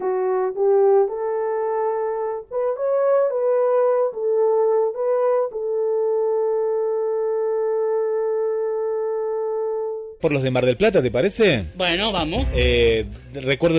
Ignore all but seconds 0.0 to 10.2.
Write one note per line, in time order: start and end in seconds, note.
0.00 0.54 F#4
0.55 1.08 G4
1.08 2.45 A4
2.50 2.76 B4
2.76 3.30 C#5
3.30 4.13 B4
4.13 4.94 A4
4.94 5.49 B4
5.51 10.19 A4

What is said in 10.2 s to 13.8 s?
por los de Mar del Plata, ¿te parece? Bueno, vamos. Recuerdo